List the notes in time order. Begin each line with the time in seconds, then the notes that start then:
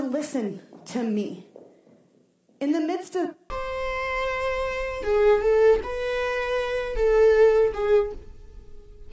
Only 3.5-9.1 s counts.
3.50 C5
5.03 G#4
5.41 A4
5.83 B4
6.95 A4
7.73 G#4